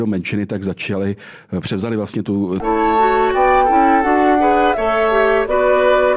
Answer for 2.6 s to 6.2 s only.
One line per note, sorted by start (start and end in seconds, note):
2.60 3.31 A3
2.60 2.97 E4
2.60 3.34 C#5
2.60 3.32 A5
2.98 3.67 F#4
3.33 3.69 B3
3.33 3.64 D5
3.33 4.02 G5
3.64 4.03 C#4
3.64 4.02 E4
3.64 4.35 A4
4.02 4.75 D4
4.02 4.38 F#4
4.02 4.73 F#5
4.39 4.74 G#4
4.39 4.76 B4
4.73 5.46 A3
4.73 5.11 A4
4.73 5.47 C#5
4.73 5.44 E5
5.11 5.46 G4
5.46 6.16 B3
5.46 6.16 F#4
5.46 6.16 B4
5.46 6.16 D5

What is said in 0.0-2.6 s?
do menšiny, tak začali, eh, převzali vlastně tu,